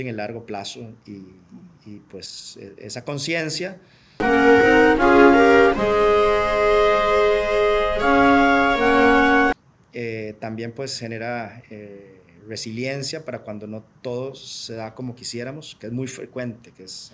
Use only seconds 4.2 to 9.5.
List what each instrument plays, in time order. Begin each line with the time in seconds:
4.20 double bass A#3, clarinet C#4 F#5, viola A#4
4.61 double bass C4, clarinet D#4
4.96 double bass C#4, clarinet F4 F5, viola G#4
5.33 clarinet G4, viola A#4
5.74 double bass G#3, clarinet G#4 D#5, viola C5
8.00 double bass C#4, viola C#5, clarinet F5
8.75 double bass A#3, clarinet C#4 F#5